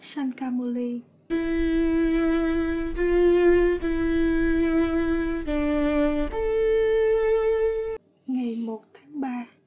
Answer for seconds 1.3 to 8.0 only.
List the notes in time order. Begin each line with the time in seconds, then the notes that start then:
1.30 E4
2.95 F4
3.81 E4
5.45 D4
6.32 A4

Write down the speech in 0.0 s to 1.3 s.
Sankamuli